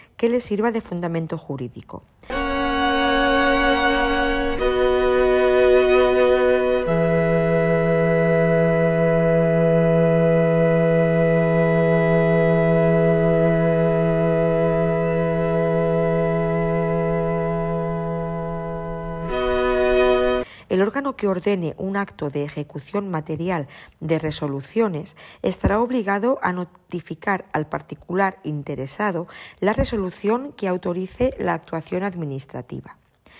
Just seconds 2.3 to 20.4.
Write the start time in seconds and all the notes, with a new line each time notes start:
2.30 A#3 C#4 C#5 F#5
4.58 B3 F#4 B4 D#5
6.86 E3 G#4 E5
19.28 B3 F#4 D#5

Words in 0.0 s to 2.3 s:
que les sirva de fundamento jurídico.